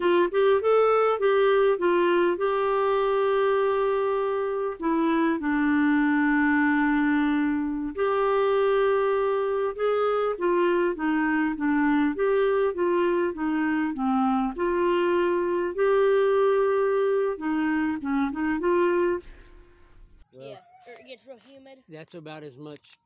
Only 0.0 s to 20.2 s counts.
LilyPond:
\new Staff \with { instrumentName = "clarinet" } { \time 4/4 \tempo 4 = 100 f'8 g'8 a'4 g'4 f'4 | g'1 | e'4 d'2.~ | d'4~ d'16 g'2~ g'8.~ |
g'16 gis'4 f'4 dis'4 d'8.~ | d'16 g'4 f'4 dis'4 c'8.~ | c'16 f'2 g'4.~ g'16~ | g'4 dis'4 cis'8 dis'8 f'4 | }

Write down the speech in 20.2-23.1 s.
Well, yeah, or it gets real humid. that's about as much.